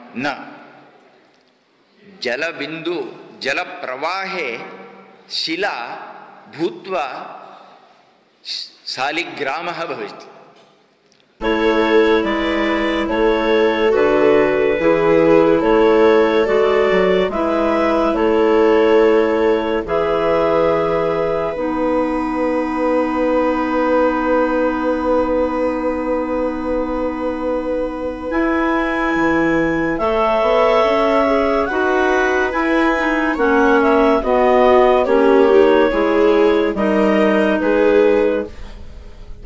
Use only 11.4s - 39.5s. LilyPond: <<
  \new Staff \with { instrumentName = "clarinet" } { \time 4/4 \tempo 4 = 71 cis''4 d''4 cis''4 b'4~ | b'4 cis''4 d''4 e''4 | cis''2 e''2 | fis''1~ |
fis''1 | gis''2 e''2 | fis''4 gis''4 fis''8 e''8 dis''4 | cis''2 dis''4 b'4 | }
  \new Staff \with { instrumentName = "viola" } { \time 4/4 a'4 b'4 a'2 | gis'4 a'2 b'4 | a'2 b'2~ | b'1~ |
b'1~ | b'2 cis''2 | b'2 cis''4 fis'4 | g'4 gis'4 ais'4 gis'4 | }
  \new Staff \with { instrumentName = "clarinet" } { \time 4/4 e'2. fis'4 | e'2 fis'4 e'4~ | e'2 gis'2 | dis'1~ |
dis'1 | e'2 a'4. gis'8 | fis'4 e'8 dis'8 cis'4 b4 | cis'8 dis'8 e'4 dis'2 | }
  \new Staff \with { instrumentName = "bassoon" } { \time 4/4 a4 gis4 a4 d4 | e4 a4 gis8 fis8 gis4 | a2 e2 | b1~ |
b1 | e'4 e4 a8 b8 cis'4 | dis'4 e'4 ais4 b4 | ais4 gis4 g4 gis4 | }
>>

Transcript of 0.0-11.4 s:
न। जलबिन्दु, जलप्रवाहे, शिला, भूत्वा शालिग्रामः भवति।